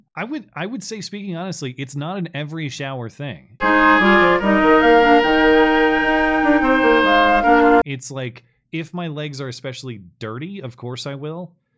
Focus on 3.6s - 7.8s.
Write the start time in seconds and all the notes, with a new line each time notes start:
3.60 G#3 D#4 G#4 C5
3.99 G3 F4 D5
4.20 F3
4.39 G3 D#4 A#4 D#5
4.61 D#3
4.81 A#3 F5
5.01 D4
5.22 D#3 D#4 G5
6.02 D#4
6.43 D4
6.61 C4 C5
6.82 A#3
7.03 G#3 F5
7.42 A#3 D4 A#4
7.62 F4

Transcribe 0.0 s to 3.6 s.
I would I would say speaking honestly, it's not an every shower thing.